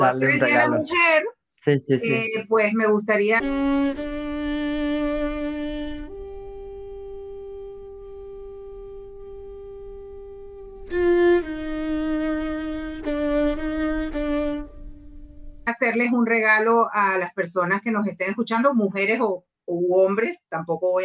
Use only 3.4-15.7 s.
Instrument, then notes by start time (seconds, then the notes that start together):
viola
3.40 C#4
3.96 D4
6.08 G4
10.91 F4
11.42 D#4
13.04 D4
13.56 D#4
14.12 D4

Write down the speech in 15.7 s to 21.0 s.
hacerles un regalo a las personas que nos estén escuchando, mujeres o, u hombres, tampoco voy